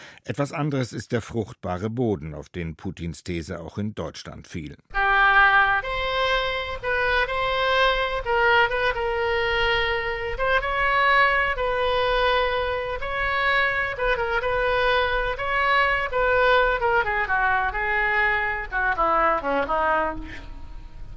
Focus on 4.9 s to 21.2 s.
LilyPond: \new Staff \with { instrumentName = "oboe" } { \time 4/4 \tempo 4 = 126 g'2 c''2 | b'4 c''2 ais'4 | b'8 ais'2. c''8 | cis''2 b'2~ |
b'4 cis''2 b'8 ais'8 | b'2 cis''4. b'8~ | b'4 ais'8 gis'8 fis'4 gis'4~ | gis'4 fis'8 e'4 cis'8 dis'4 | }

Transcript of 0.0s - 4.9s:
Etwas anderes ist der fruchtbare Boden, auf den Putins These auch in Deutschland fiel.